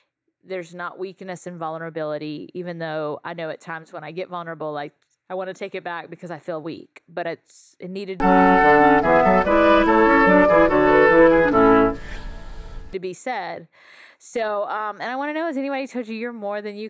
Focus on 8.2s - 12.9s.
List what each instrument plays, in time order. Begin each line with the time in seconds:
8.20 bassoon F#3, clarinet C#4, oboe A4, flute F#5
8.61 bassoon D3, clarinet D4
8.80 clarinet C#4
9.01 bassoon E3, clarinet B3, oboe G#4, flute E5
9.24 bassoon F#3, oboe A4
9.43 bassoon G#3, clarinet E4, oboe B4, flute D5
9.85 bassoon A3, oboe A4, flute C#5
10.06 bassoon C#4
10.25 bassoon F#3, clarinet D4, flute D5
10.48 bassoon E3, clarinet E4, oboe G#4
10.67 bassoon D3, clarinet F#4, oboe A4, flute C#5
10.89 flute B4
11.09 bassoon E3, clarinet E4
11.30 oboe G#4
11.43 clarinet D4
11.50 bassoon A2, clarinet C#4, oboe E4, flute A4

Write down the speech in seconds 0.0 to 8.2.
There's not weakness and vulnerability, even though I know at times when I get vulnerable, like I want to take it back because I feel weak, but it's it needed